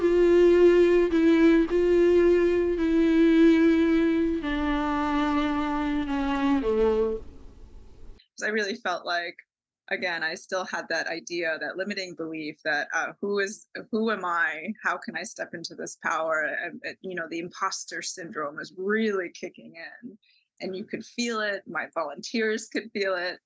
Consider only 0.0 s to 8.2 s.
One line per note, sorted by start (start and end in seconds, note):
0.00 1.10 F4
1.11 1.66 E4
1.70 2.77 F4
2.77 4.42 E4
4.42 6.07 D4
6.07 6.62 C#4
6.62 7.17 A3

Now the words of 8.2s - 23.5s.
because I really felt like, again, I still had that idea, that limiting belief that uh, who is, who am I? How can I step into this power? And, you know, the imposter syndrome was really kicking in. And you could feel it. My volunteers could feel it.